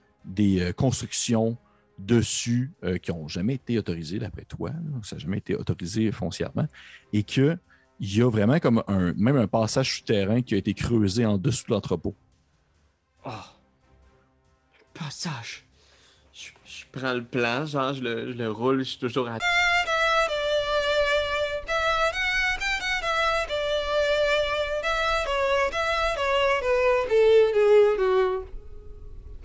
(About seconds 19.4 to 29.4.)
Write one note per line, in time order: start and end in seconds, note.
19.40 19.85 F5
19.86 20.28 E5
20.28 21.63 D5
21.67 22.12 E5
22.12 22.57 F#5
22.60 22.80 G5
22.80 23.01 F#5
23.01 23.46 E5
23.48 24.82 D5
24.82 25.26 E5
25.26 25.71 C#5
25.72 26.16 E5
26.16 26.61 C#5
26.61 27.06 B4
27.09 27.53 A4
27.53 27.98 G#4
27.98 28.43 F#4